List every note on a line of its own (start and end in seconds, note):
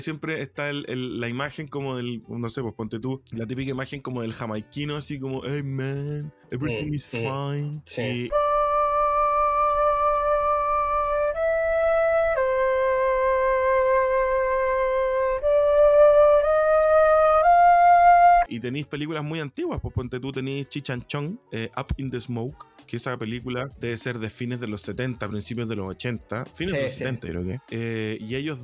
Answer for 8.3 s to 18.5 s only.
8.30 11.33 D5
11.33 12.35 E5
12.35 15.40 C5
15.41 16.42 D5
16.42 17.42 D#5
17.42 18.44 F5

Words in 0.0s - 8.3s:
siempre está el- el- la imagen como del, no sé, pues ponte tú, la típica imagen como del jamaiquino así como, hey man, everything is fine. sí. Y,